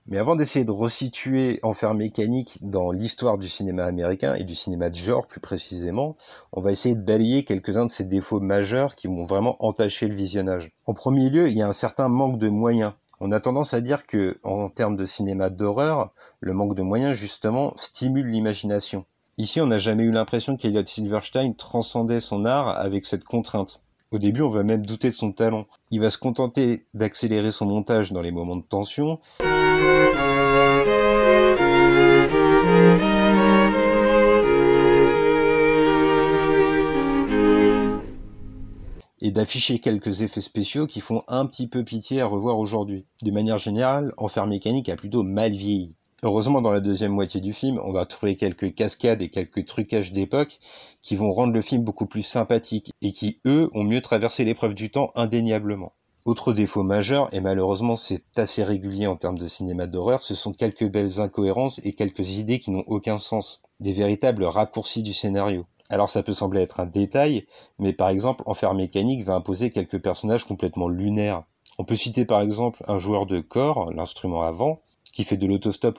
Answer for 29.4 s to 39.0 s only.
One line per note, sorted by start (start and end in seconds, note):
29.40 30.14 D#3
29.40 30.12 F#4
29.40 29.77 A#4
29.40 30.11 F#5
29.80 30.16 C5
30.12 30.84 C#3
30.12 31.22 G#4
30.12 30.85 C#5
30.12 30.83 F5
30.84 31.55 G#3
30.84 31.55 C5
30.84 31.55 D#5
31.22 31.58 F#4
31.55 32.30 C#3
31.55 32.28 F4
31.55 31.91 A#4
31.55 32.27 F5
31.94 32.30 G#4
32.28 32.62 D#3
32.28 34.42 D#4
32.28 32.66 G4
32.28 32.98 A#4
32.62 32.98 F3
32.62 33.00 G#4
32.98 33.72 G3
32.98 34.06 A#4
32.98 33.34 D#5
33.35 33.71 C#5
33.71 34.43 G#3
33.71 34.42 C5
34.06 35.83 G#4
34.42 35.14 C#3
34.42 35.14 F4
34.42 37.27 A#4
35.14 37.25 D#3
35.14 36.92 D#4
35.83 37.26 G4
36.92 37.27 C#4
37.25 37.97 G#2
37.25 37.98 C4
37.25 38.01 D#4
37.25 38.00 G#4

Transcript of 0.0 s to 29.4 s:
Mais avant d'essayer de resituer Enfer mécanique dans l'histoire du cinéma américain et du cinéma de genre plus précisément, on va essayer de balayer quelques-uns de ces défauts majeurs qui vont vraiment entacher le visionnage. En premier lieu, il y a un certain manque de moyens. On a tendance à dire que, en termes de cinéma d'horreur, le manque de moyens justement stimule l'imagination. Ici, on n'a jamais eu l'impression qu'Eliot Silverstein transcendait son art avec cette contrainte. Au début, on va même douter de son talent. Il va se contenter d'accélérer son montage dans les moments de tension